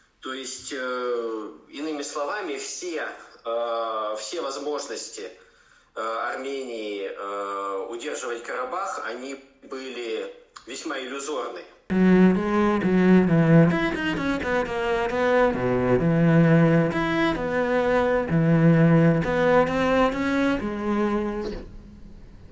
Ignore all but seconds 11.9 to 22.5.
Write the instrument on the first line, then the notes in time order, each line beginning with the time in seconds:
cello
11.90 F#3
12.35 G#3
12.83 F#3
13.28 E3
13.70 E4
13.94 D#4
14.17 C#4
14.43 B3
14.66 A#3
15.09 B3
15.54 B2
15.99 E3
16.92 E4
17.35 B3
18.30 E3
19.24 B3
19.67 C4
20.12 C#4
20.60 G#3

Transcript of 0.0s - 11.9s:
То есть, э, иными словами, все, э, все возможности э, Армении э, удерживать Карабах, они были весьма иллюзорны.